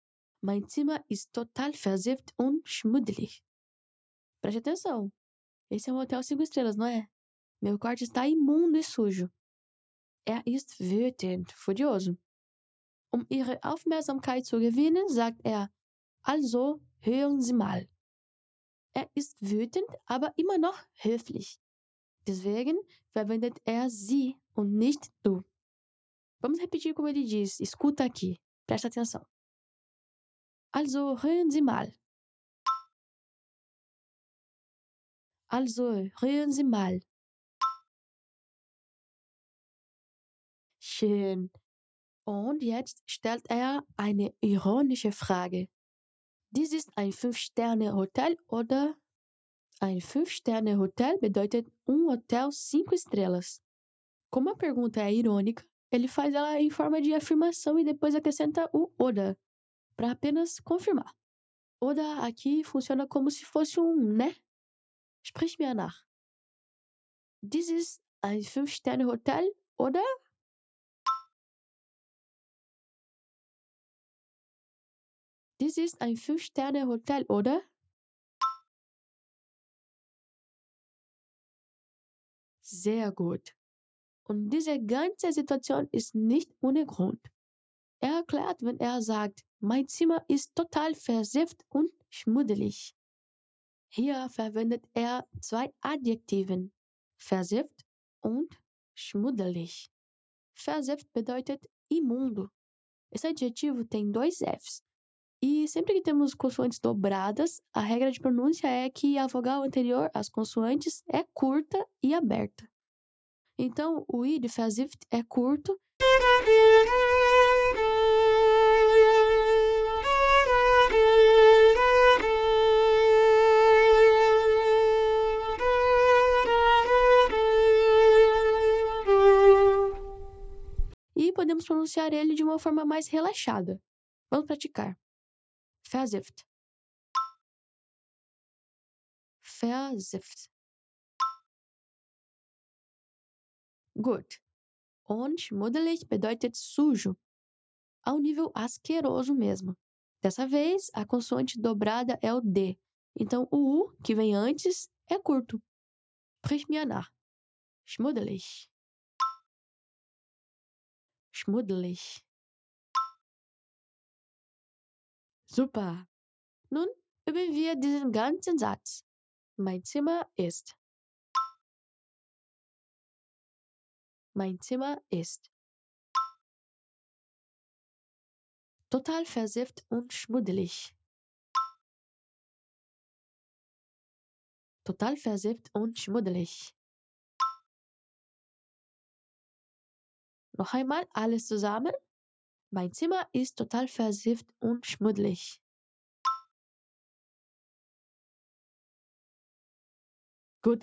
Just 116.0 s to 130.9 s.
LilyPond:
\new Staff \with { instrumentName = "violin" } { \time 4/4 \tempo 4 = 138 c''8 b'8 a'4 b'2 | a'1~ | a'4~ a'16 cis''4 b'4 a'8.~ | a'4~ a'16 b'4 a'4.~ a'16~ |
a'1~ | a'2 b'2 | ais'4 b'4 a'2~ | a'2 g'2 | }